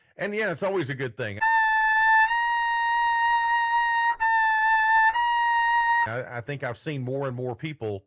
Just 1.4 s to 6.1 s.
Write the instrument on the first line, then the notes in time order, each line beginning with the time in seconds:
trumpet
1.40 A5
2.27 A#5
4.19 A5
5.13 A#5